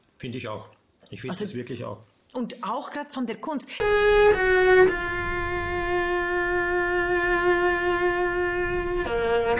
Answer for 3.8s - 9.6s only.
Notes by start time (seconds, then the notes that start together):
3.80 G#4
4.34 F#4
4.88 F4
9.05 A#3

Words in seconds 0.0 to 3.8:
Finde ich auch. Ich finde also, es wirklich auch. Und auch gerade von der Kunst.